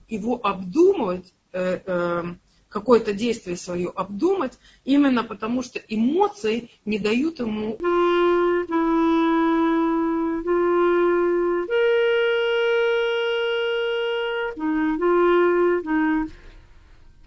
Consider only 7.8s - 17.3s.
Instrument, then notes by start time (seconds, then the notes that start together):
clarinet
7.80 F4
8.68 E4
10.43 F4
11.68 A#4
14.56 D#4
14.98 F4
15.82 D#4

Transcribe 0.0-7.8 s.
его обдумывать какое-то действие свое обдумать, именно потому что эмоции не дают ему